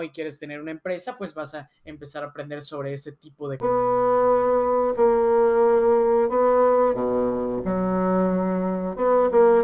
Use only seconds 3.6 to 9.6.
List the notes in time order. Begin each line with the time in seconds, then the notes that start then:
3.60 B3
4.96 A#3
6.29 B3
6.94 B2
7.64 F#3
8.96 B3
9.31 A#3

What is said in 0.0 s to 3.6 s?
Y quieres tener una empresa, pues vas a empezar a aprender sobre ese tipo de